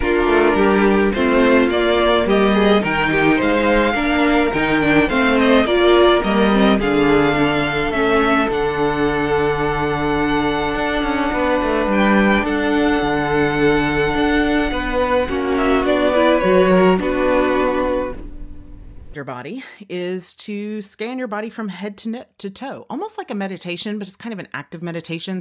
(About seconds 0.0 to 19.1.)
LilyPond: <<
  \new Staff \with { instrumentName = "violin" } { \time 4/4 \tempo 4 = 106 ais'2 c''4 d''4 | dis''4 g''4 f''2 | g''4 f''8 dis''8 d''4 dis''4 | f''2 e''4 fis''4~ |
fis''1~ | fis''4 g''4 fis''2~ | fis''2.~ fis''8 e''8 | d''4 cis''4 b'2 | }
  \new Staff \with { instrumentName = "violin" } { \time 4/4 f'4 g'4 f'2 | g'8 gis'8 ais'8 g'8 c''4 ais'4~ | ais'4 c''4 ais'2 | gis'4 a'2.~ |
a'1 | b'2 a'2~ | a'2 b'4 fis'4~ | fis'8 b'4 ais'8 fis'2 | }
  \new Staff \with { instrumentName = "viola" } { \time 4/4 d'2 c'4 ais4~ | ais4 dis'2 d'4 | dis'8 d'8 c'4 f'4 ais8 c'8 | d'2 cis'4 d'4~ |
d'1~ | d'1~ | d'2. cis'4 | d'8 e'8 fis'4 d'2 | }
  \new Staff \with { instrumentName = "cello" } { \time 4/4 ais8 a8 g4 a4 ais4 | g4 dis4 gis4 ais4 | dis4 a4 ais4 g4 | d2 a4 d4~ |
d2. d'8 cis'8 | b8 a8 g4 d'4 d4~ | d4 d'4 b4 ais4 | b4 fis4 b2 | }
>>